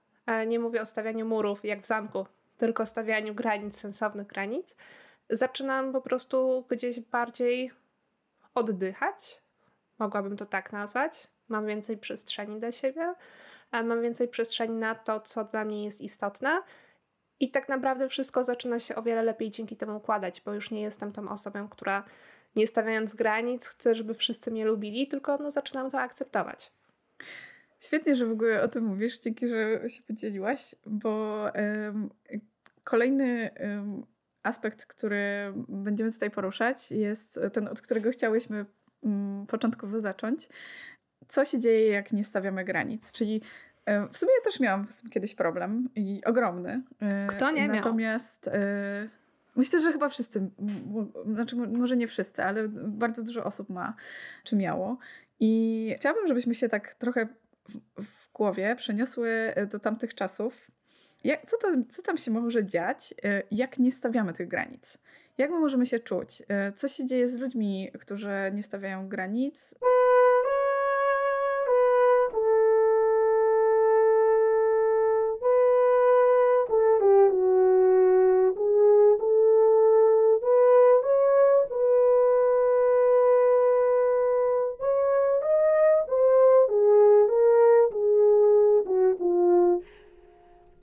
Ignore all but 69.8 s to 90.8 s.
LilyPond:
\new Staff \with { instrumentName = "horn" } { \time 4/4 \tempo 4 = 96 b'4 cis''2 b'4 | a'1~ | a'4 b'2 a'8 g'8 | fis'2 gis'4 a'4~ |
a'4 b'4 cis''4 b'4~ | b'1 | cis''4 dis''4 c''4 gis'4 | ais'4 gis'4. fis'8 f'4 | }